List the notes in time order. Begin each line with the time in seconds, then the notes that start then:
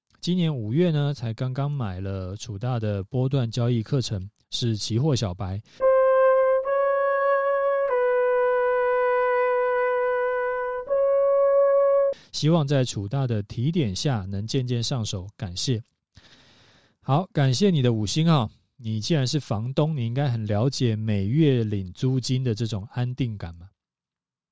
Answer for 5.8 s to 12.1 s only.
5.80 C5
6.64 C#5
7.89 B4
10.87 C#5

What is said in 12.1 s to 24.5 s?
希望在楚大的提点下能渐渐上手。感谢。好，感谢你的五星啊！你既然是房东，你应该很了解每月领租金的这种安定感嘛。